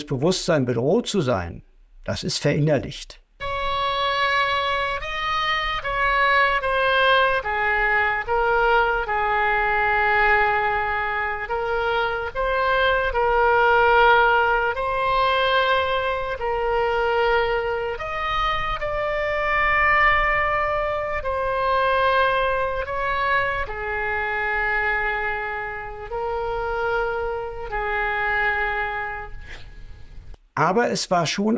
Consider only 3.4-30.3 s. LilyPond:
\new Staff \with { instrumentName = "oboe" } { \time 4/4 \tempo 4 = 74 cis''2 dis''4 cis''4 | c''4 gis'4 ais'4 gis'4~ | gis'2 ais'4 c''4 | ais'2 c''2 |
ais'2 dis''4 d''4~ | d''2 c''2 | cis''4 gis'2. | ais'2 gis'2 | }